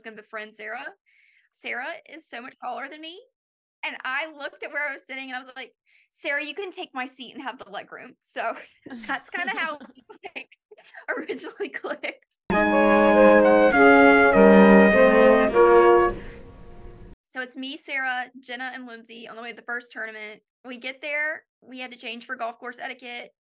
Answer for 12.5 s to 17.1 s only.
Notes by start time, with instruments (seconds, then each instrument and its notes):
12.50 cello G#3, horn D#4, saxophone D#5, trumpet G#5
12.69 saxophone C#5
13.13 saxophone C5
13.43 trumpet F#5
13.72 cello C#4, horn C#4, saxophone G#4, trumpet F5
14.32 cello G3, saxophone A#4, trumpet D#5
14.91 cello A3, horn C4, saxophone C5
15.48 cello A#3, horn F4, saxophone A#4, trumpet C#5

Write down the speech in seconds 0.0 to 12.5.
going to befriend Sarah. Sarah is so much taller than me. And I looked at where I was sitting and I was like, Sarah, you can take my seat and have the leg room. So that's kind of how we like, originally clicked.